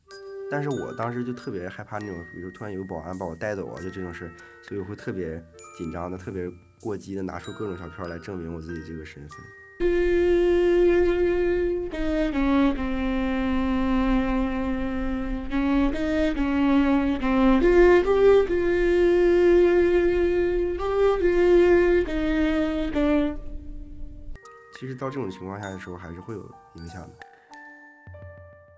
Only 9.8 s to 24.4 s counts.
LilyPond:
\new Staff \with { instrumentName = "viola" } { \time 4/4 \tempo 4 = 142 f'1~ | f'4 dis'4 cis'4 c'4~ | c'1~ | c'4. cis'4 dis'4 cis'8~ |
cis'4. c'4 f'4 g'8~ | g'8 f'2.~ f'8~ | f'2 g'4 f'4~ | f'4 dis'2 d'4 | }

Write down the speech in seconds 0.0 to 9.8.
但是我当时就特别害怕那种，比如突然有保安把我带走啊，就这种事，所以我会特别紧张的，特别过激的拿出各种小票来证明我自己这个身份。